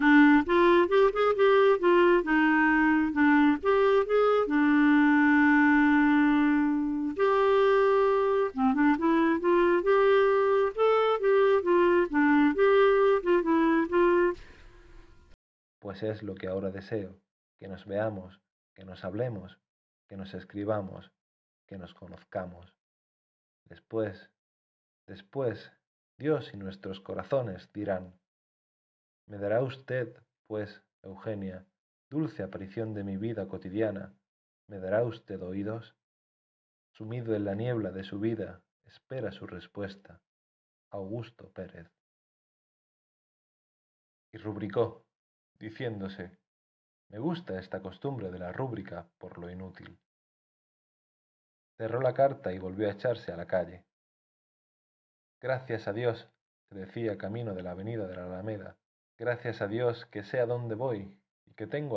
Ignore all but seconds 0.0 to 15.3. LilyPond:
\new Staff \with { instrumentName = "clarinet" } { \time 4/4 \tempo 4 = 134 d'4 f'4 g'8 gis'8 g'4 | f'4 dis'2 d'4 | g'4 gis'4 d'2~ | d'1 |
g'2. c'8 d'8 | e'4 f'4 g'2 | a'4 g'4 f'4 d'4 | g'4. f'8 e'4 f'4 | }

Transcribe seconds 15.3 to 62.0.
Pues es lo que ahora deseo, que nos veamos, que nos hablemos, que nos escribamos, que nos conozcamos. Después, después Dios y nuestros corazones dirán, ¿me dará usted, pues, Eugenia, dulce aparición de mi vida cotidiana, ¿me dará usted oídos? Sumido en la niebla de su vida, espera su respuesta. Augusto Pérez. Y rubricó, diciéndose, me gusta esta costumbre de la rúbrica por lo inútil. cerró la carta y volvió a echarse a la calle. Gracias a Dios, se decía camino de la avenida de la Alameda, gracias a Dios que sé a dónde voy y que tengo